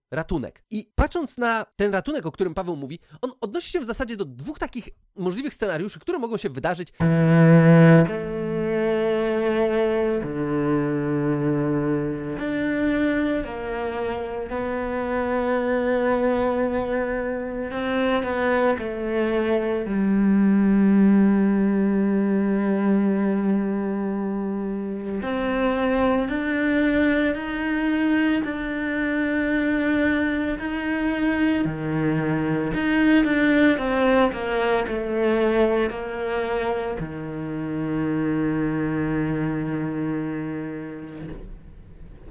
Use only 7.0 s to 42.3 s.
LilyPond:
\new Staff \with { instrumentName = "cello" } { \time 4/4 \tempo 4 = 56 e4 a2 d4~ | d4 d'4 ais4 b4~ | b2 c'8 b8 a4 | g1~ |
g4 c'4 d'4 dis'4 | d'2 dis'4 dis4 | dis'8 d'8 c'8 ais8 a4 ais4 | dis1 | }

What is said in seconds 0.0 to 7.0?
ratunek. I patrząc na ten ratunek, o którym Paweł mówi, on odnosi się w zasadzie do dwóch takich możliwych scenariuszy, które mogą się wydarzyć